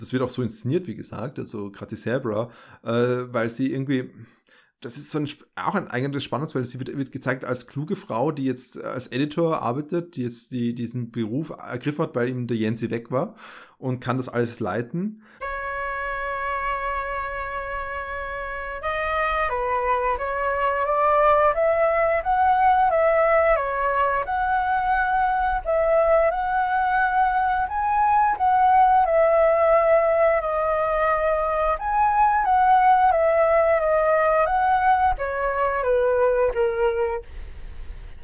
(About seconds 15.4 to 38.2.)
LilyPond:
\new Staff \with { instrumentName = "flute" } { \time 4/4 \tempo 4 = 88 cis''1~ | cis''4 dis''4 b'4 cis''4 | d''4 e''4 fis''4 e''4 | cis''4 fis''2 e''4 |
fis''2 gis''4 fis''4 | e''2 dis''2 | gis''4 fis''4 e''4 dis''4 | fis''4 cis''4 b'4 ais'4 | }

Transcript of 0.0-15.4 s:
das wird auch so inszeniert, wie gesagt, also gerade die Zebra, äh, weil sie irgendwie, das ist so ein, auch ein eigenes Spannungsfeld. Sie wird, wird gezeigt als kluge Frau, die jetzt als Editor arbeitet, die jetzt die, diesen Beruf ergriffen hat, weil ihm der Jensi weg war und kann das alles leiten,